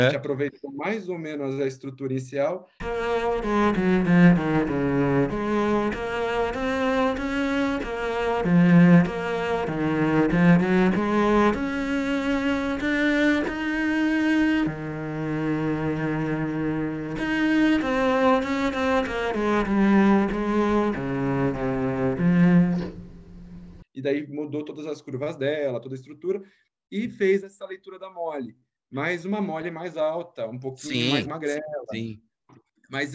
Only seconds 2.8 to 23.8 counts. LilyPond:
\new Staff \with { instrumentName = "cello" } { \time 4/4 \tempo 4 = 96 ais4 gis8 fis8 f8 dis8 cis4 | gis4 ais4 c'4 cis'4 | ais4 f4 ais4 dis4 | f8 fis8 gis4 cis'2 |
d'4 dis'2 dis4~ | dis2. dis'4 | c'4 cis'8 c'8 ais8 gis8 g4 | gis4 cis4 c4 f4 | }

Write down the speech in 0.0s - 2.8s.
gente aproveitou mais ou menos a estrutura inicial